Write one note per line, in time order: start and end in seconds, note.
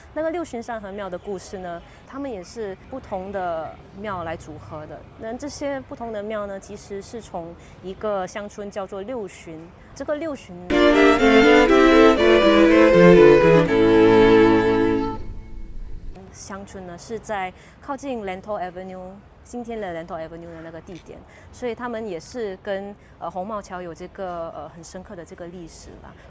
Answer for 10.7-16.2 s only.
10.70 11.20 A#3
10.70 11.18 D4
10.70 10.92 F4
10.70 10.94 D5
10.92 11.17 G4
10.92 11.18 E5
11.18 11.44 A3
11.18 11.42 C4
11.18 11.67 A4
11.18 11.68 F5
11.42 11.68 B3
11.42 11.66 D4
11.66 12.16 C4
11.66 12.16 E4
11.66 11.91 G4
11.66 12.16 E5
11.91 12.16 A4
12.16 12.41 A3
12.16 12.42 F4
12.16 12.91 B4
12.16 12.66 D5
12.42 12.68 G#3
12.42 12.91 E4
12.68 12.93 A3
12.68 13.15 C5
12.91 13.16 F3
12.91 13.41 F4
12.91 13.40 A4
13.15 13.41 D3
13.15 13.64 B4
13.40 13.66 E3
13.40 13.54 E4
13.40 13.65 G#4
13.54 13.66 D4
13.66 15.14 A2
13.66 15.15 C#4
13.66 15.15 E4
13.66 15.16 A4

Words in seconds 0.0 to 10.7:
那个六旬山河庙的故事呢，他们也是不同的庙来组合的。那这些不同的庙呢，其实是从一个乡村叫做六旬。这个六旬